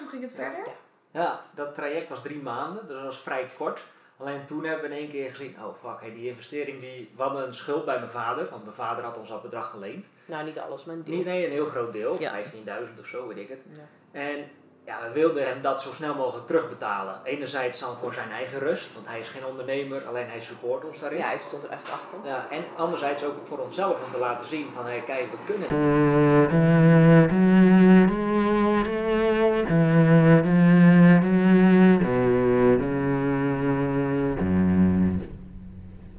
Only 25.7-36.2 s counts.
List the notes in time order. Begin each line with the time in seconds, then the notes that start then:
25.70 D3
26.50 E3
27.30 F#3
28.08 G#3
28.85 A3
29.68 E3
30.44 F3
31.22 F#3
32.03 B2
32.78 C#3
34.39 F#2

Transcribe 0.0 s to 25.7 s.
Hoe ging het verder? Ja. Ja, dat traject was drie maanden, dus dat was vrij kort. Alleen toen hebben we in één keer gezien, oh fuck, hey, die investering, die, we hadden een schuld bij mijn vader, want mijn vader had ons dat bedrag geleend. Nou, niet alles, maar een deel. Nee, nee, een heel groot deel, Ja. 15.000 of zo, weet ik het. Ja. En ja, we wilden hem dat zo snel mogelijk terugbetalen. Enerzijds dan voor zijn eigen rust, want hij is geen ondernemer, alleen hij support ons daarin. Ja, hij stond er echt achter. Ja, en anderzijds ook voor onszelf om te laten zien van hey, kijk, we kunnen